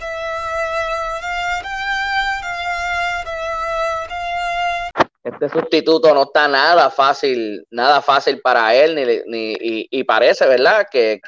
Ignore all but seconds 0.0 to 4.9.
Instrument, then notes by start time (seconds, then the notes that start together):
violin
0.00 E5
1.21 F5
1.63 G5
2.42 F5
3.25 E5
4.09 F5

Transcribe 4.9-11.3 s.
este sustituto no está nada fácil, nada fácil para él, ni, y, parece, ¿verdad?, que,